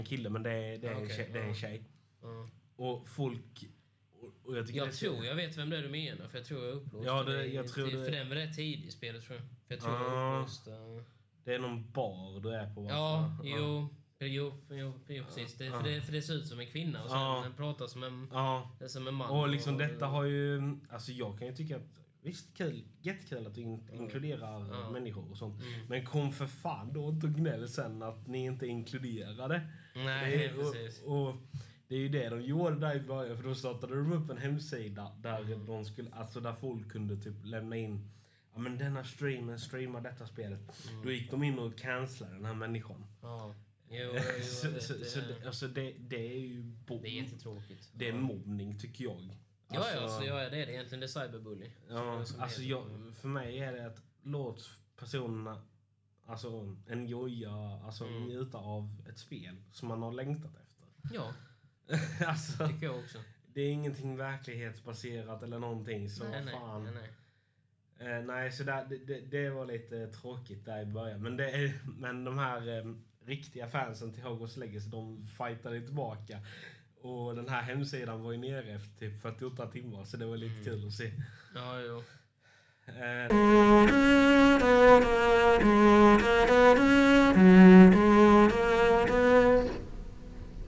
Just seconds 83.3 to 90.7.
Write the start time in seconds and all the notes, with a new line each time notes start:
83.30 G#3
83.90 C#4
84.60 B3
85.02 A#3
85.62 G#3
86.20 A#3
86.48 B3
86.76 C#4
87.34 F#3
87.93 G#3
88.49 A#3
89.08 B3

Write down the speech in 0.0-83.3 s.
en kille men det är, det är, en, Okej, tjej, det är en ja. tjej. Ja. Och folk... Och, och jag Jag tror jag vet vem det är du menar, för jag tror jag upplåste Ja, det- jag tror det- För den var rätt tidig i spelet tror jag. För jag tror jag Ah. upplåste... Det är någon bar du är på. va? Ja, jo. Jo, jo, jo precis. Det, för, det, för det ser ut som en kvinna och sen Ja. pratar som en, Ja, som en man. och liksom detta har ju... Alltså jag kan ju tycka att visst, kul, jättekul att du in, inkluderar Ja. människor och sånt. Mm. Men kom för fan då inte och gnäll sen att ni inte inkluderade. Nej, Det är- precis. Och, och det är ju det de gjorde där i början, för då startade de upp en hemsida där, Mm. de skulle, alltså där folk kunde typ lämna in Ja men denna streamen streamar detta spelet. Mm. Då gick de in och cancellade den här människan. Ja. Jo, jo, så så, det. så det, alltså det, det är ju bo- Det är jättetråkigt. det är mobbning tycker jag. Ja, ja, så ja, det är det egentligen. Det är cyberbully. Ja, alltså heter. jag, för mig är det att låt personerna alltså, enjoya, alltså Mm. njuta av ett spel som man har längtat efter. Ja, alltså, tycker jag också. det är ingenting verklighetsbaserat eller någonting. Så nej, nej, fan. nej, nej. Eh, nej, så där, det, det, det var lite tråkigt där i början. Men, det men de här eh, riktiga fansen till Hogwarts Legacy, de fightade tillbaka. Och den här hemsidan var ju nere efter typ 48 timmar, så det var lite Mm. kul att se. Ja, jo. Eh, Nej,